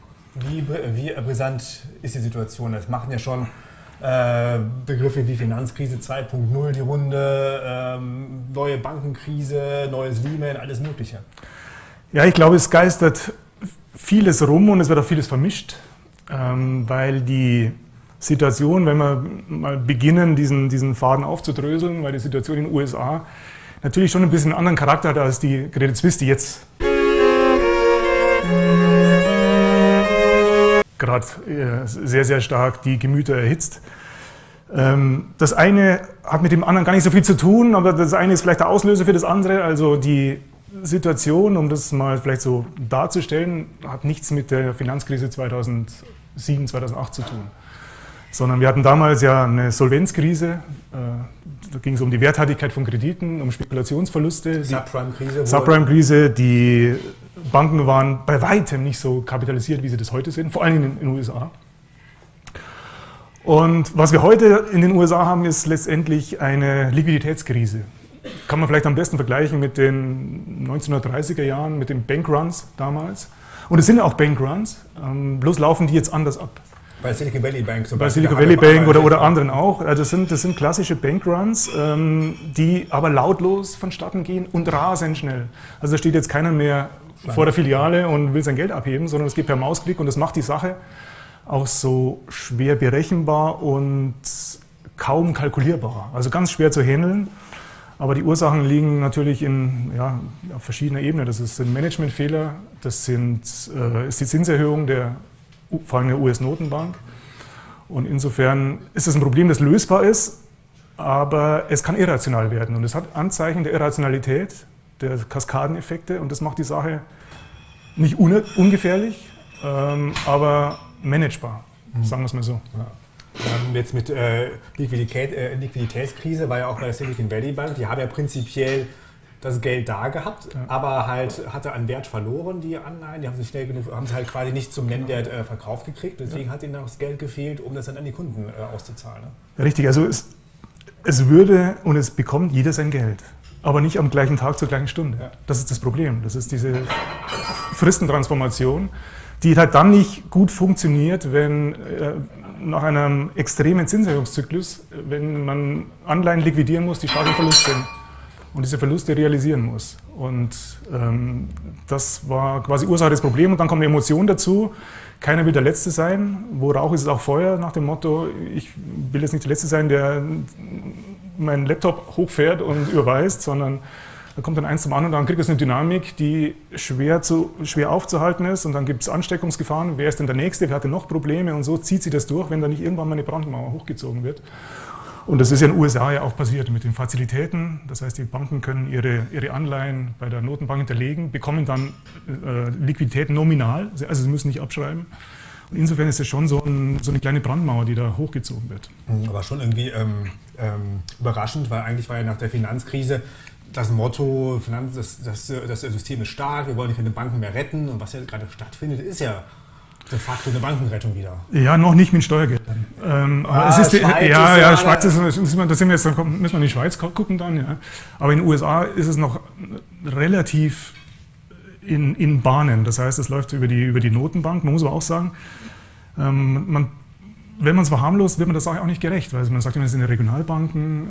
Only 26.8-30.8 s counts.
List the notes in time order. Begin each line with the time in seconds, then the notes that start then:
26.80 C#4 F4 G#4 C#5
27.17 C4
27.59 A#3 A#4
28.03 C5
28.42 F3 G#4 C#5
29.24 G3 A#4 D#5
30.03 G#3 G#4 C5
30.45 C#5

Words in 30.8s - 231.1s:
gerade äh, sehr, sehr stark die Gemüter erhitzt. Ähm, Das eine hat mit dem anderen gar nicht so viel zu tun, aber das eine ist vielleicht der Auslöser für das andere. Also die Situation, um das mal vielleicht so darzustellen, hat nichts mit der Finanzkrise 2007, 2008 zu tun. Sondern wir hatten damals ja eine Solvenzkrise. äh, Da ging es um die Werthaltigkeit von Krediten, um Spekulationsverluste. Subprime-Krise. Subprime-Krise, die Banken waren bei weitem nicht so kapitalisiert, wie sie das heute sind, vor allem in den USA. Und was wir heute in den USA haben, ist letztendlich eine Liquiditätskrise. Kann man vielleicht am besten vergleichen mit den 1930er Jahren, mit den Bankruns damals. Und es sind ja auch Bankruns, ähm, bloß laufen die jetzt anders ab. Bei Silicon Valley Bank zum Bei Beispiel. Silicon Da Valley Bank oder, oder anderen auch. Also das, sind, das sind klassische Bankruns, ähm, die aber lautlos vonstatten gehen und rasend schnell. Also da steht jetzt keiner mehr vor der Filiale und will sein Geld abheben, sondern es geht per Mausklick und das macht die Sache auch so schwer berechenbar und kaum kalkulierbar. Also ganz schwer zu handeln. Aber die Ursachen liegen natürlich in, ja, auf verschiedener Ebene. Das sind Managementfehler, das sind, äh, ist die Zinserhöhung der, vor allem der US-Notenbank. Und insofern ist es ein Problem, das lösbar ist, aber es kann irrational werden. Und es hat Anzeichen der Irrationalität, der Kaskadeneffekte und das macht die Sache nicht un ungefährlich, ähm, aber managebar, sagen wir es mal so. Ähm, Jetzt mit äh, Liquidität, äh, Liquiditätskrise war ja auch bei der Silicon Valley Bank. Die haben ja prinzipiell das Geld da gehabt, aber halt hatte an Wert verloren, die Anleihen. Die haben sich schnell genug, haben sie halt quasi nicht zum Nennwert äh, verkauft gekriegt. Deswegen hat ihnen auch das Geld gefehlt, um das dann an die Kunden äh, auszuzahlen. Ne? Richtig, also es, es würde und es bekommt jeder sein Geld, aber nicht am gleichen Tag zur gleichen Stunde. Ja. Das ist das Problem. Das ist diese Fristentransformation, die halt dann nicht gut funktioniert, wenn äh, nach einem extremen Zinserhöhungszyklus, wenn man Anleihen liquidieren muss, die stark im Verlust sind und diese Verluste realisieren muss. Und ähm, das war quasi Ursache des Problems. Und dann kommt eine Emotion dazu. Keiner will der Letzte sein. Wo Rauch ist, ist auch Feuer, nach dem Motto, ich will jetzt nicht der Letzte sein, der meinen Laptop hochfährt und überweist, sondern da kommt dann eins zum anderen, dann kriegt es eine Dynamik, die schwer, zu, schwer aufzuhalten ist und dann gibt es Ansteckungsgefahren. Wer ist denn der Nächste? Wer hatte noch Probleme? Und so zieht sich das durch, wenn da nicht irgendwann mal eine Brandmauer hochgezogen wird. Und das ist ja in den USA ja auch passiert mit den Fazilitäten. Das heißt, die Banken können ihre, ihre Anleihen bei der Notenbank hinterlegen, bekommen dann äh, Liquidität nominal, also sie müssen nicht abschreiben. Und insofern ist es schon so, ein, so eine kleine Brandmauer, die da hochgezogen wird. Aber schon irgendwie ähm, ähm, überraschend, weil eigentlich war ja nach der Finanzkrise das Motto, Finanz, das, das, das System ist stark, wir wollen keine Banken mehr retten. Und was ja gerade stattfindet, ist ja de facto eine Bankenrettung wieder. Ja, noch nicht mit Steuergeldern. Ähm, aber Ah, es ist, die- ja, ja, ja- Schweiz ist, das sind wir jetzt, da müssen wir in die Schweiz gu- gucken dann, ja. Aber in den USA ist es noch relativ in, in Bahnen. Das heißt, es läuft über die, über die Notenbank. Man muss aber auch sagen, ähm, man wenn man es verharmlost, wird man der Sache auch nicht gerecht, weil man sagt immer, es sind Regionalbanken.